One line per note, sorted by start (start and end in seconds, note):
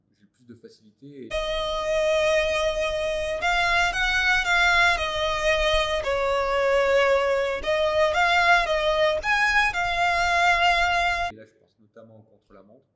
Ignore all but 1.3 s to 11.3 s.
1.30 3.41 D#5
3.41 3.92 F5
3.92 4.45 F#5
4.45 4.97 F5
4.97 6.02 D#5
6.03 7.61 C#5
7.63 8.13 D#5
8.13 8.65 F5
8.65 9.18 D#5
9.23 9.73 G#5
9.73 11.30 F5